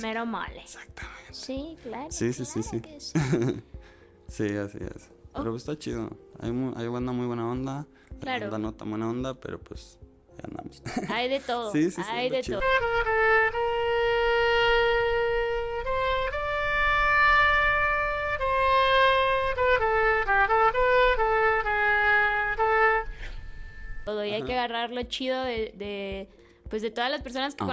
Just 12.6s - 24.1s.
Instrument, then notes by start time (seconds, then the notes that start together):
oboe
12.60 C5
12.80 A#4
13.04 A4
13.52 A#4
15.85 C5
16.31 D5
18.39 C5
19.56 B4
19.79 A4
20.26 G4
20.48 A4
20.73 B4
21.17 A4
21.64 G#4
22.57 A4